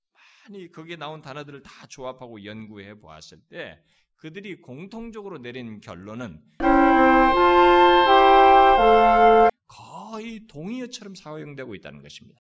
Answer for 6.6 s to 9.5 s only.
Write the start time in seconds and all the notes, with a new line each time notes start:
6.60 C#4 E4 C5 G5
6.93 C4
7.32 F4 A5
8.05 E4 G4 G5
8.77 A3 A4 F5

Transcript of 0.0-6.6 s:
많이 거기에 나온 단어들을 다 조합하고 연구해 보았을 때 그들이 공통적으로 내린 결론은